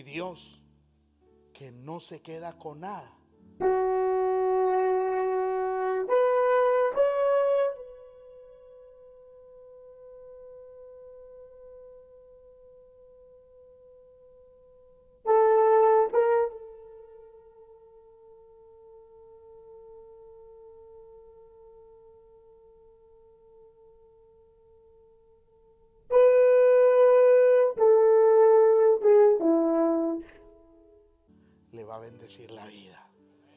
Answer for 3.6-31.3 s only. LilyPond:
\new Staff \with { instrumentName = "horn" } { \time 4/4 \tempo 4 = 72 fis'2. b'4 | cis''4 b'2.~ | b'1~ | b'2 a'4 ais'8 a'8~ |
a'1~ | a'1~ | a'2. b'4~ | b'4 a'4. gis'8 e'4 | }